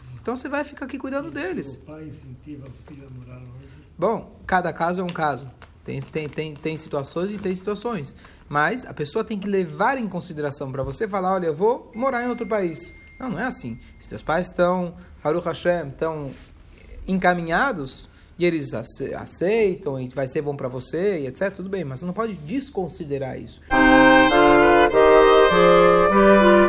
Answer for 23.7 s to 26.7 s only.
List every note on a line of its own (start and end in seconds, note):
23.70 24.28 C3
23.70 24.31 D#4
23.70 24.59 C5
23.70 24.29 G5
24.28 24.88 D3
24.28 24.91 F4
24.28 24.90 F5
24.61 24.89 B4
24.89 25.49 D#3
24.89 25.50 G4
24.89 26.09 C5
24.89 25.49 D#5
25.49 26.09 F3
25.49 26.10 G#4
25.49 26.68 D5
26.09 26.68 G3
26.09 26.40 G4
26.09 26.68 B4
26.40 26.68 F4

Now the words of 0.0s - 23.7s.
Então você vai ficar aqui cuidando deles. O pai incentiva o filho a morar longe. Bom, cada caso é um caso. Tem, tem, tem, tem situações e tem situações. Mas a pessoa tem que levar em consideração para você falar, olha, eu vou morar em outro país. Não, não é assim. Se teus pais estão, Haruch Hashem, estão encaminhados e eles aceitam e vai ser bom para você e etc, tudo bem. Mas você não pode desconsiderar isso.